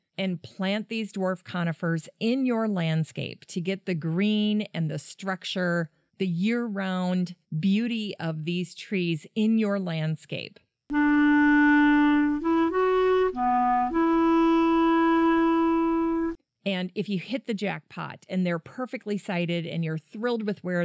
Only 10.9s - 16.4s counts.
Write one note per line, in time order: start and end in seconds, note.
10.90 12.41 D4
12.41 12.70 E4
12.70 13.30 F#4
13.32 13.90 B3
13.90 16.33 E4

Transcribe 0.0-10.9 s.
and plant these dwarf conifers in your landscape to get the green and the structure, the year round beauty of these trees in your landscape.